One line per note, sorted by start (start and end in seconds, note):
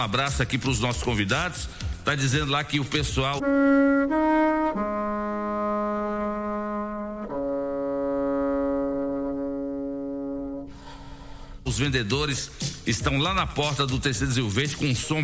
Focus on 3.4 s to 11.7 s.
3.40 4.07 C#4
4.08 4.74 D#4
4.74 7.27 G#3
7.28 10.65 C#3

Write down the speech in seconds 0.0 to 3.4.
abraço aqui para os nossos convidados tá dizendo lá que o pessoal,